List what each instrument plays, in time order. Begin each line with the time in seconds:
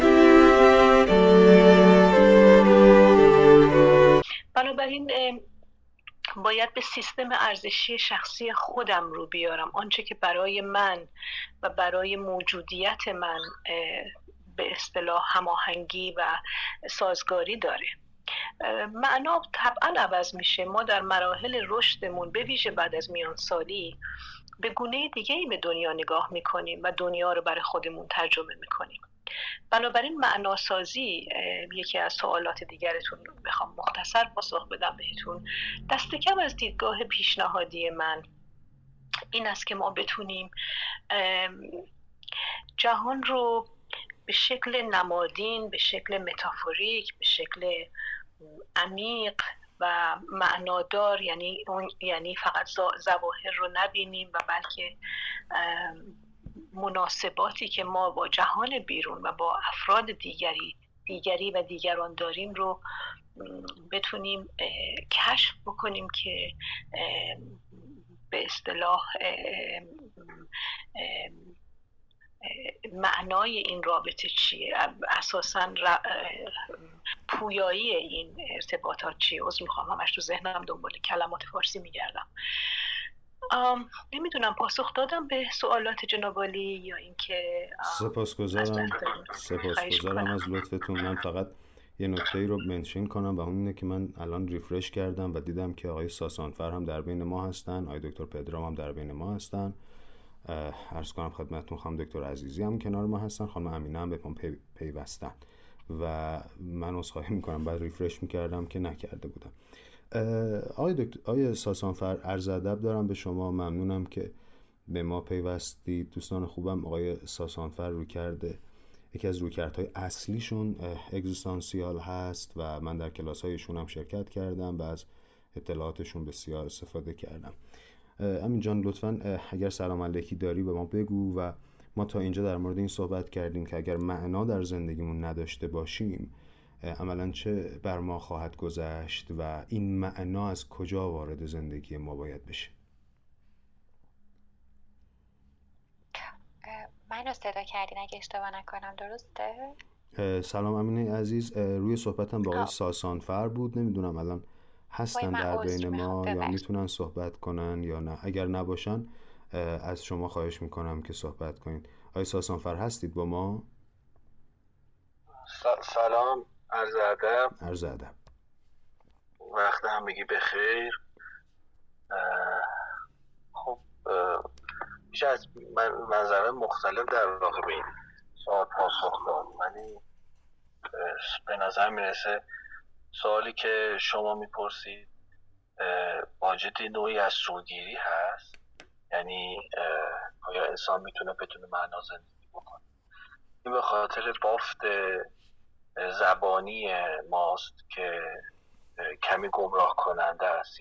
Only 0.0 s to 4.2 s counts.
0.00 cello C4, viola E4, violin G4 E5
0.56 viola C4
1.06 cello F#3, viola A3, violin A4 D5
2.11 cello G3, viola D4, violin C5
2.64 violin G4 B4
3.16 cello D3, violin A4
3.70 violin F#4 B4